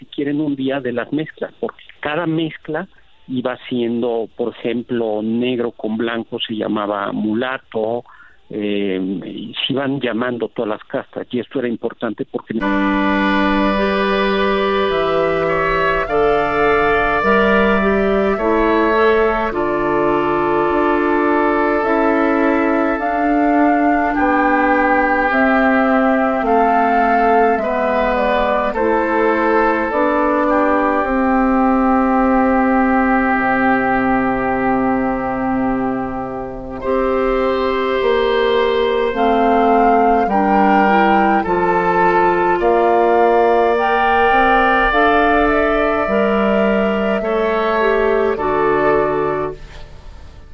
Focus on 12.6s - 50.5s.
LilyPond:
<<
  \new Staff \with { instrumentName = "flute" } { \time 4/4 \tempo 4 = 52 d''2 e''4 f''4 | e''2 d''2 | e''4 f''4 g''4 e''4 | f''4 e''8 d''8 c''4 d''4 |
e''1~ | e''2. f''4 | g''4 a''4 f''4 g''4 | f''8 e''2~ e''8 d''4 | }
  \new Staff \with { instrumentName = "oboe" } { \time 4/4 b'2~ b'8 cis''8 d''4~ | d''4 cis''4 a'2~ | a'2 g'2 | a'4 b'4 a'4. g'8~ |
g'1~ | g'4 c''2. | ais'4 a'4 d''2~ | d''2 cis''4 a'4 | }
  \new Staff \with { instrumentName = "clarinet" } { \time 4/4 d'4 g'2 a'4 | ais'8 g'8 e'8 a'8 f'2 | e'4 d'2 c'4~ | c'4 b4 e'4 d'4 |
c'1~ | c'4 g'2 c'4 | d'8 e'8 f'2 ais'4 | a'4 ais'4 a'8 g'8 fis'4 | }
  \new Staff \with { instrumentName = "bassoon" } { \time 4/4 g2 e4 d4 | g4 a4 d4 d'4 | cis'4 d'4 b4 c'4 | a4 gis4 a4 b4 |
c'2 c2~ | c4 c'4 ais4 a4 | g4 f4 ais4. c'8 | d'4 g4 a4 d4 | }
>>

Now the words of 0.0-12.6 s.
si quieren un día de las mezclas, porque cada mezcla iba siendo, por ejemplo, negro con blanco se llamaba mulato, eh, se iban llamando todas las castas y esto era importante porque en